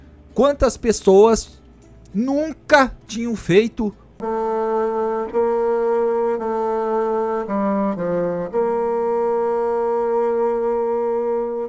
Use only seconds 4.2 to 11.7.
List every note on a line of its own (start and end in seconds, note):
4.20 5.27 A3
5.32 6.38 A#3
6.38 7.45 A3
7.47 7.95 G3
7.95 8.49 F3
8.51 11.69 A#3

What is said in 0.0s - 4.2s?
Quantas pessoas nunca tinham feito